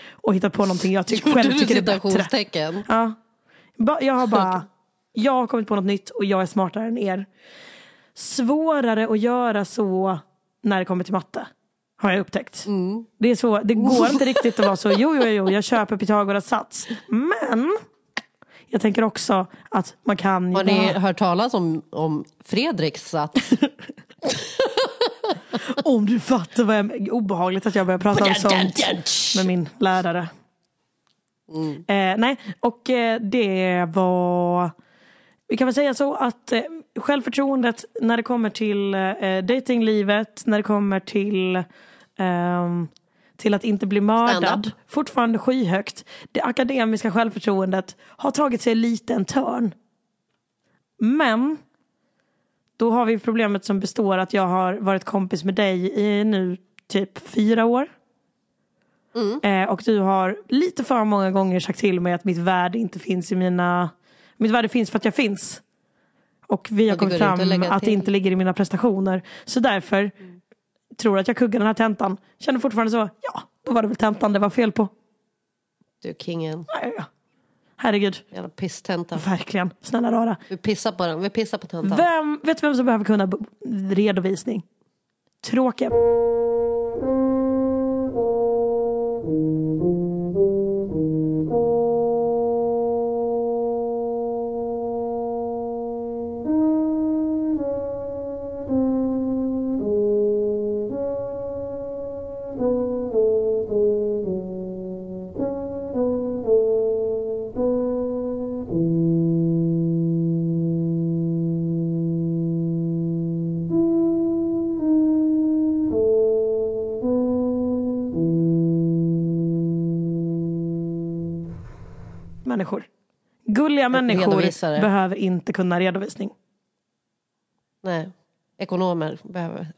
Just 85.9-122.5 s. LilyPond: \new Staff \with { instrumentName = "tuba" } { \time 4/4 \tempo 4 = 54 ais4 c'4 ais4 dis8 f8 | g8 dis8 ais2.~ | ais4. dis'4 cis'4 c'8~ | c'8 gis4 cis'4. b8 a8 |
gis8 fis4 cis'8 b8 a4 b8~ | b8 e2.~ e8~ | e4 e'4 dis'4 a4 | b4 e2. | }